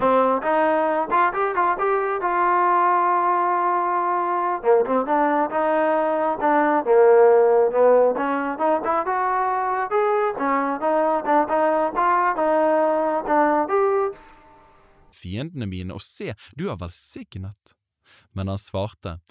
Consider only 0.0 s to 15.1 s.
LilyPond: \new Staff \with { instrumentName = "trombone" } { \time 4/4 \tempo 4 = 136 c'4 dis'4. f'8 g'8 f'8 | g'4 f'2.~ | f'2~ f'8 ais8 c'8 d'8~ | d'8 dis'2 d'4 ais8~ |
ais4. b4 cis'4 dis'8 | e'8 fis'2 gis'4 cis'8~ | cis'8 dis'4 d'8 dis'4 f'4 | dis'2 d'4 g'4 | }